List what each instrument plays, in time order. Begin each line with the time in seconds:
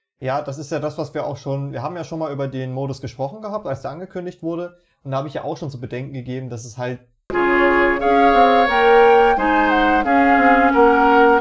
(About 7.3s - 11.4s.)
7.30 bassoon C#3, clarinet F4, oboe G#4, flute C#5
7.98 bassoon C#4, clarinet G#4, oboe C#5, flute F5
8.33 bassoon C4
8.67 bassoon A#3, clarinet A#4, flute G5
9.36 bassoon G#3, clarinet D#4, oboe C5, flute G#5
9.69 flute F#5
10.03 bassoon C#4, clarinet C#4, oboe G#4, flute F5
10.37 bassoon C4
10.72 bassoon A#3, oboe A#4, flute F#5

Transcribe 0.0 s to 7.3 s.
Ja, das ist ja das, was wir auch schon, wir haben ja schon mal über den Modus gesprochen gehabt, als der angekündigt wurde. Und da habe ich ja auch schon zu bedenken gegeben, dass es halt